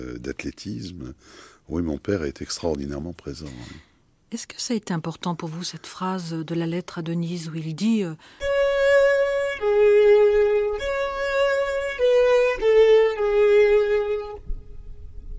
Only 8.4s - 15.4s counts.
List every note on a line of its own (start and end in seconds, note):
8.40 9.59 C#5
9.59 10.78 G#4
10.78 11.98 C#5
11.98 12.58 B4
12.60 13.16 A4
13.16 14.36 G#4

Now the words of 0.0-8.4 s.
d'athlétisme. Oui, mon père est extraordinairement présent. Est-ce que ça a été important pour vous, cette phrase de la lettre à Denise où il dit euh,